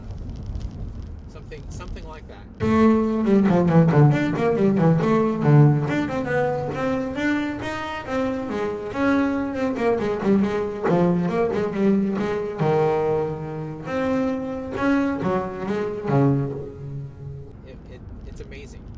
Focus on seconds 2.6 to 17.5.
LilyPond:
\new Staff \with { instrumentName = "double bass" } { \time 4/4 \tempo 4 = 138 a4. g8 f8 e8 d8 d'8 | ais8 g8 e8 a4 d4 d'8 | c'8 b4 c'4 d'4 dis'8~ | dis'8 c'4 gis4 cis'4. |
c'8 ais8 gis8 g8 gis4 f4 | ais8 gis8 g4 gis4 dis4~ | dis2 c'2 | cis'4 fis4 gis4 cis4 | }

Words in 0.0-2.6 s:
something something like that.